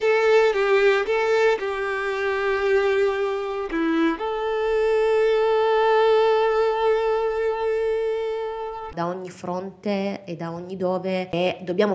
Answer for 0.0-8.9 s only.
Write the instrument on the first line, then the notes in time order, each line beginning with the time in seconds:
violin
0.00 A4
0.53 G4
1.06 A4
1.59 G4
3.71 E4
4.18 A4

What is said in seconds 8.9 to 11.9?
da, ogni fronte e da ogni dove e dobbiamo